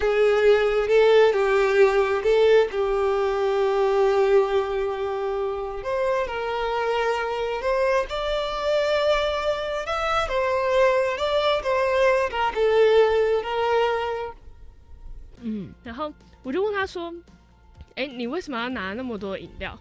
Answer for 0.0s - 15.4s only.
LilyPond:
\new Staff \with { instrumentName = "violin" } { \time 4/4 \tempo 4 = 134 gis'2 a'4 g'4~ | g'4 a'4 g'2~ | g'1~ | g'4 c''4 ais'2~ |
ais'4 c''4 d''2~ | d''2 e''4 c''4~ | c''4 d''4 c''4. ais'8 | a'2 ais'2 | }